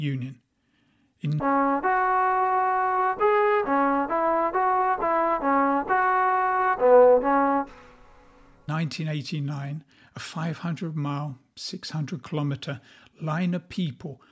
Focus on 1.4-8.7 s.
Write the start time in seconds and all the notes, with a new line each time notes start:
1.40 C#4
1.83 F#4
3.20 G#4
3.66 C#4
4.08 E4
4.53 F#4
5.01 E4
5.41 C#4
5.88 F#4
6.79 B3
7.21 C#4